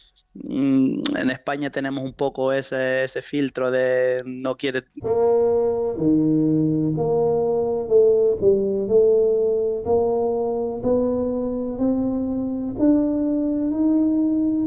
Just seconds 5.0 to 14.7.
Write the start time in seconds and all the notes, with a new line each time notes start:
5.04 A#3
5.97 D#3
6.96 A#3
7.88 A3
8.40 G3
8.88 A3
9.85 A#3
10.82 B3
11.78 C4
12.78 D4
13.71 D#4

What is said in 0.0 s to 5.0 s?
en España tenemos un poco ese, ese filtro de no quiere